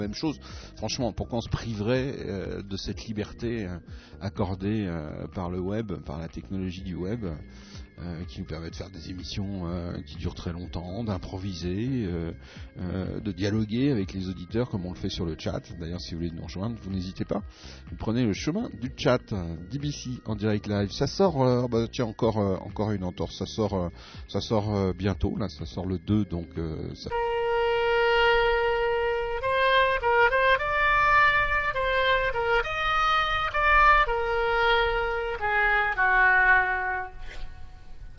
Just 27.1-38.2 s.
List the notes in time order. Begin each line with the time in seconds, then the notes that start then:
27.10 A#4
29.41 C5
30.02 A#4
30.30 C5
30.58 D5
31.74 C5
32.33 A#4
32.63 D#5
33.53 D5
34.07 A#4
35.40 G#4
35.96 F#4